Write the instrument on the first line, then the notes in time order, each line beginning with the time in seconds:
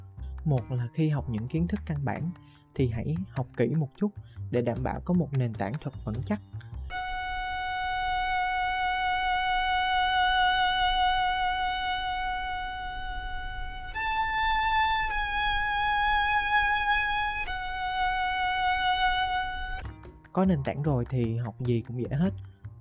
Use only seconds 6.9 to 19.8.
violin
6.90 F#5
13.94 A5
15.10 G#5
17.46 F#5